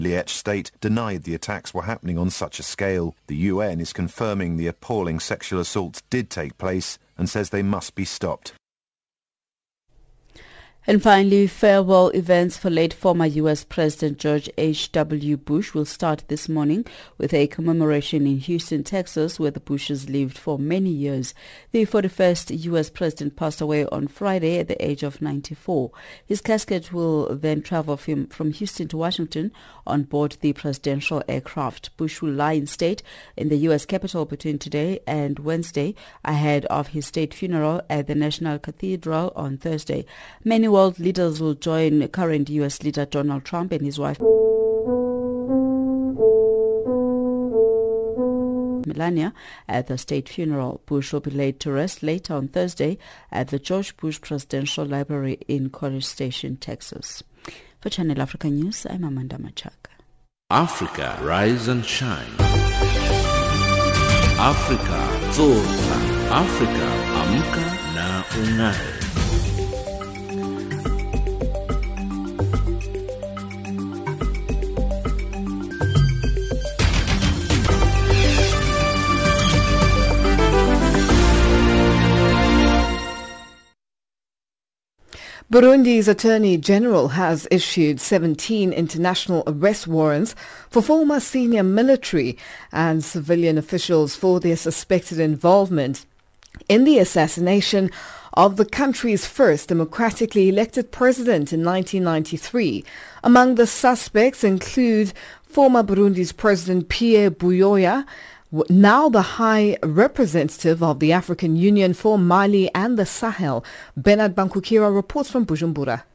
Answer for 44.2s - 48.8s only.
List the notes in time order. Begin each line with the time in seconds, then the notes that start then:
44.20 A3
44.85 B3
45.47 C4
46.18 A3
46.85 B3
47.51 A3
48.16 B3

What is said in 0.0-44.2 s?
Liech state denied the attacks were happening on such a scale. The UN is confirming confirming the appalling sexual assaults did take place and says they must be stopped. And finally, farewell events for late former U.S. President George H.W. Bush will start this morning with a commemoration in Houston, Texas, where the Bushes lived for many years. The 41st U.S. President passed away on Friday at the age of 94. His casket will then travel from, Houston to Washington on board the presidential aircraft. Bush will lie in state in the U.S. Capitol between today and Wednesday ahead of his state funeral at the National Cathedral on Thursday. Many world leaders will join current U.S. leader Donald Trump and his wife